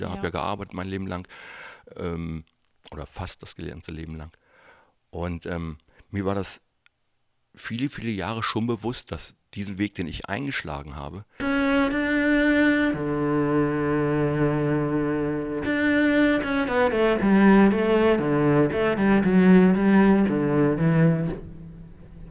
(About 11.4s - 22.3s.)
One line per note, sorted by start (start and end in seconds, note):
11.40 11.91 C#4
11.91 12.93 D4
12.93 15.63 D3
15.64 16.41 D4
16.43 16.67 C#4
16.67 16.91 B3
16.91 17.16 A3
17.21 17.71 G3
17.71 18.19 A3
18.19 18.70 D3
18.72 18.97 A3
18.97 19.23 G3
19.23 19.74 F#3
19.74 20.25 G3
20.28 20.77 D3
20.77 21.28 E3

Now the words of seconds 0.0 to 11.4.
da, ja. habe ja gearbeitet mein Leben lang ähm, oder fast das gelernte Leben lang. Und ähm, mir war das viele, viele Jahre schon bewusst, dass diesen Weg, den ich eingeschlagen habe,